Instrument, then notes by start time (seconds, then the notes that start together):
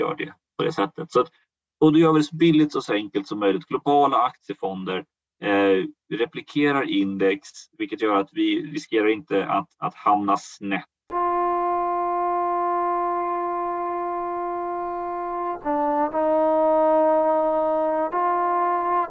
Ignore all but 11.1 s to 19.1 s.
trombone
11.10 F4
15.63 D4
16.10 D#4
18.11 F4